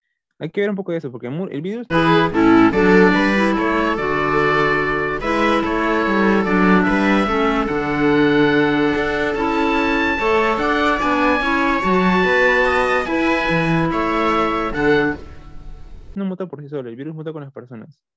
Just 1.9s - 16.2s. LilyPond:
<<
  \new Staff \with { instrumentName = "oboe" } { \time 4/4 \tempo 4 = 145 b'4 a'4 d''2 | cis''4 d''2. | e''4 cis''2 d''4 | e''2 fis''2~ |
fis''2 a''2~ | a''4 fis''4 gis''2 | a''2. gis''4~ | gis''4 e''2 fis''4 | }
  \new Staff \with { instrumentName = "viola" } { \time 4/4 gis'4 e'4 a'4 b'4 | a'1 | b'4 a'2. | b'4 a'2.~ |
a'1 | cis''4 d''2 cis''4~ | cis''4 b'4 dis''4 b'4~ | b'4 cis''2 a'4 | }
  \new Staff \with { instrumentName = "clarinet" } { \time 4/4 e'4 cis'4 d'4. e'8~ | e'4 fis'2. | e'2. d'4~ | d'4 cis'4 d'2~ |
d'2 e'2 | a'2 d'4 e'4 | fis'2. e'4~ | e'2. d'4 | }
  \new Staff \with { instrumentName = "cello" } { \time 4/4 e4 a,4 fis4 g4 | a4 d2. | gis4 a4 g4 fis4 | g4 a4 d2~ |
d4 d'4 cis'2 | a4 d'4 b4 cis'4 | fis4 b2 e'4 | e4 a2 d4 | }
>>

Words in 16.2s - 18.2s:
no muta por sí solo, el virus muta con las personas.